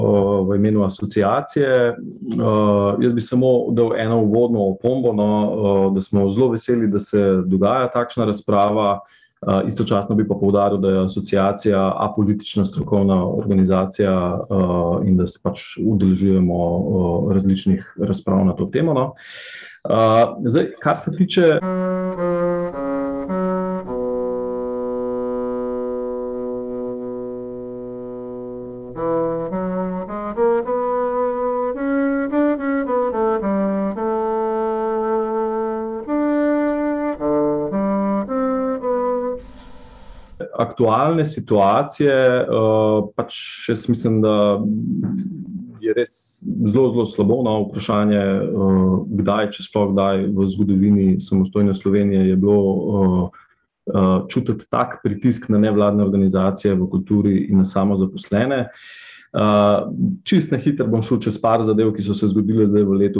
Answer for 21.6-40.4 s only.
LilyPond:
\new Staff \with { instrumentName = "bassoon" } { \time 4/4 \tempo 4 = 108 fis4 f4 cis4 fis4 | b,1~ | b,1~ | b,4~ b,16 e4 fis4 gis8 ais16~ |
ais16 b2 cis'4 d'8 cis'16~ | cis'16 b8 a8 g4 a4.~ a16~ | a2 d'2 | d4 g4 c'4 b4 | }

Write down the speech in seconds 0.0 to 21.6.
v imenu asociacije. Jaz bi samo dal eno uvodno opombo, no, da smo zelo veseli, da se dogaja takšna razprava. Istočasno bi pa povdaril, da je asociacija apolitična strokovna organizacija in da se pač udeležujemo različnih razprav na to temo. No. Zdaj, kar se tiče